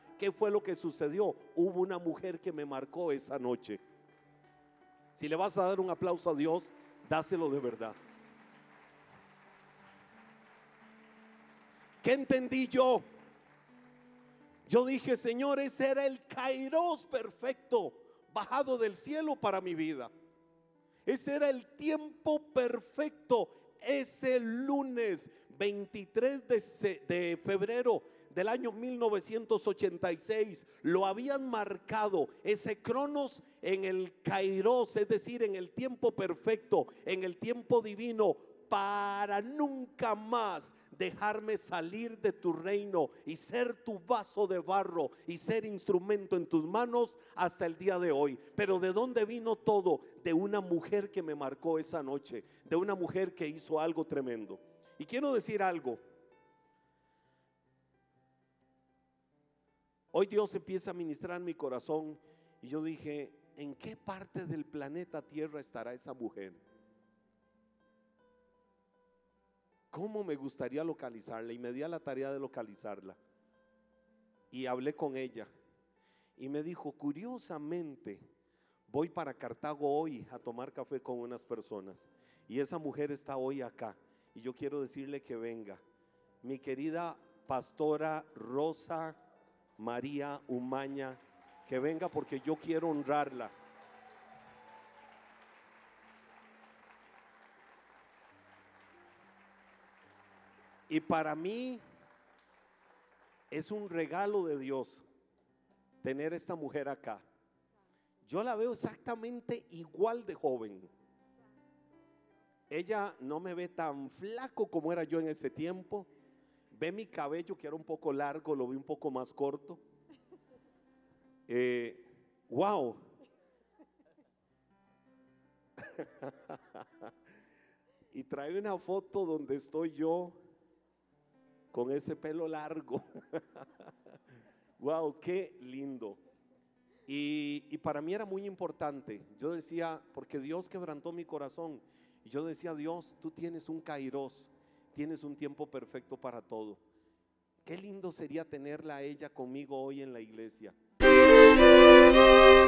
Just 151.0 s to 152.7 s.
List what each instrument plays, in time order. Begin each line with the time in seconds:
151.01 cello C4, viola D#4, violin G4 C5
151.28 violin A4
151.56 viola F4, violin B4 D5
152.09 viola G4, violin C5 D#5